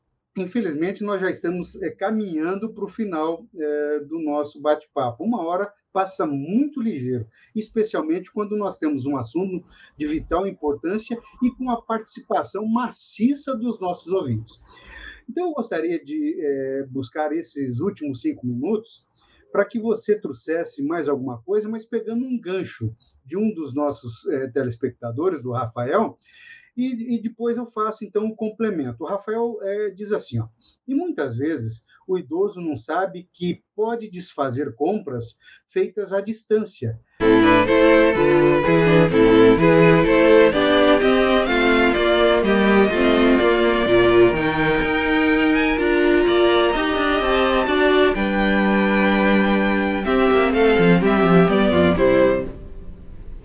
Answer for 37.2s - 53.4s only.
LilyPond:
<<
  \new Staff \with { instrumentName = "violin" } { \time 4/4 \tempo 4 = 126 a'8 b'8 c''4 b'2 | a'4 b'4 c''4 d''4 | dis''4 f''4 d''4 dis''4~ | dis''4 d''2 g''4~ |
g''4. gis''8 ais''2~ | ais''4 a''2 g''4~ | g''2. e''4 | f''4 e''4 d''4 c''4 | }
  \new Staff \with { instrumentName = "violin" } { \time 4/4 e'4 a'2 gis'4 | e'4 gis'4 a'4 g'4~ | g'4 f'2 g'4 | f'2 ais'2~ |
ais'2. d''4 | dis''2 d''4 b'4~ | b'2. g'4 | a'4 g'4. f'8 e'4 | }
  \new Staff \with { instrumentName = "viola" } { \time 4/4 c'8 d'8 e'4 f'4 e'8 d'8 | c'4 e'2 d'4 | c'2 ais2 | c'4 ais4 f'4 dis'4~ |
dis'2 f'2 | g'2 fis'4 d'4~ | d'2. c'4~ | c'2 b4 g4 | }
  \new Staff \with { instrumentName = "cello" } { \time 4/4 a,4 a4 d4 e4 | a,4 e4 a4 b4 | c'4 a4 ais4 g4 | a4 ais4 ais,4 dis4 |
dis'2 d'4 ais4 | dis'8 d'8 c'4 d'4 g4~ | g2. c'8 ais8 | a8 f8 g8 f8 g8 f,8 c4 | }
>>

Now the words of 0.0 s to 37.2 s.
infelizmente, nós já estamos é, caminhando para o final é, do nosso bate-papo. Uma hora passa muito ligeiro, especialmente quando nós temos um assunto de vital importância e com a participação maciça dos nossos ouvintes. Então, eu gostaria de é, buscar esses últimos cinco minutos para que você trouxesse mais alguma coisa, mas pegando um gancho de um dos nossos é, telespectadores, do Rafael, e, e, depois eu faço, então, um complemento. O Rafael é, diz assim, ó, e muitas vezes o idoso não sabe que pode desfazer compras feitas à distância,